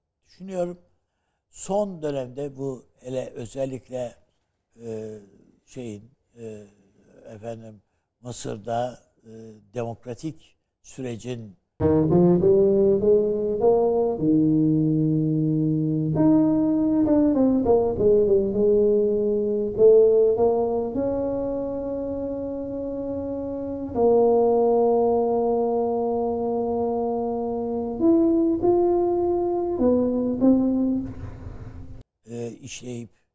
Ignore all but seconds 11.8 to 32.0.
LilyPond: \new Staff \with { instrumentName = "tuba" } { \time 4/4 \tempo 4 = 100 dis8 f8 g4 gis4 ais4 | dis2.~ dis16 dis'8.~ | dis'8. d'8 c'8 ais8 gis8 g8 gis8.~ | gis4~ gis16 a4 ais4 cis'8.~ |
cis'1~ | cis'16 ais2.~ ais8.~ | ais2. e'4 | f'2 b4 c'4 | }